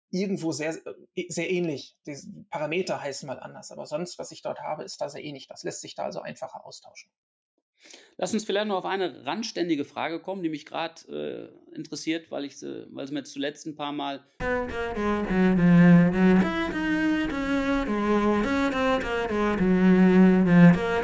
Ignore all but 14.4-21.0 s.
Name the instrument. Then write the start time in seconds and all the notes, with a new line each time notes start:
cello
14.40 B3
14.70 A#3
14.95 G#3
15.29 F#3
15.56 F3
16.12 F#3
16.42 E4
16.71 D#4
17.30 C#4
17.86 G#3
18.44 C#4
18.72 C4
19.02 A#3
19.29 G#3
19.59 F#3
20.46 F3
20.74 A#3